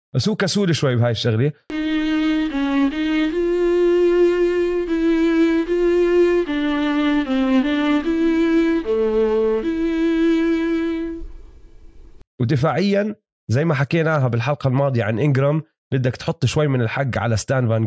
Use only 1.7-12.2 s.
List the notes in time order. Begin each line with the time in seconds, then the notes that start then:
1.70 D#4
2.50 C#4
2.91 D#4
3.31 F4
4.87 E4
5.66 F4
6.46 D4
7.25 C4
7.62 D4
8.04 E4
8.84 A3
9.63 E4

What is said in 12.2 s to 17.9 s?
ودفاعيا زي ما حكيناها بالحلقة الماضية عن إنجرام بدك تحط شوي من الحق على ستان فان